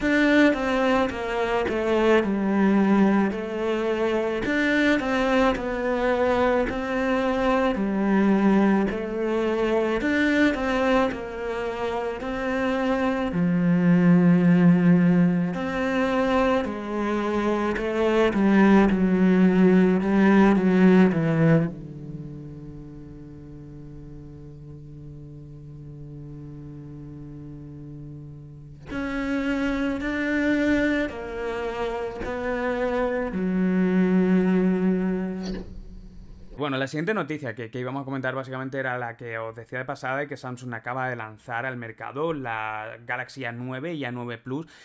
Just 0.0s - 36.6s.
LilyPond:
\new Staff \with { instrumentName = "cello" } { \time 4/4 \tempo 4 = 54 d'8 c'8 ais8 a8 g4 a4 | d'8 c'8 b4 c'4 g4 | a4 d'8 c'8 ais4 c'4 | f2 c'4 gis4 |
a8 g8 fis4 g8 fis8 e8 d8~ | d1~ | d2 cis'4 d'4 | ais4 b4 fis2 | }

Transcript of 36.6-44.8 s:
Bueno, la siguiente noticia que, íbamos a comentar básicamente era la que os decía de pasada, de que Samsung acaba de lanzar al mercado la Galaxy A9 y A9 Plus.